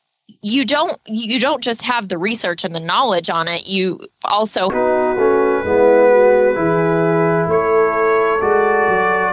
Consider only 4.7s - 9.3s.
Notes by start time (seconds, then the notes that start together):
4.70 B3 D#4 F#4 B4
5.17 A3 C#4
5.64 G#3 B3 E4
6.10 F#4
6.55 E3 E4 G#4
7.47 A3 A4 C#5
8.40 G#3 F#4 D5
8.87 F#3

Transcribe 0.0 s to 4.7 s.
you don't you don't just have the research and the knowledge on it you also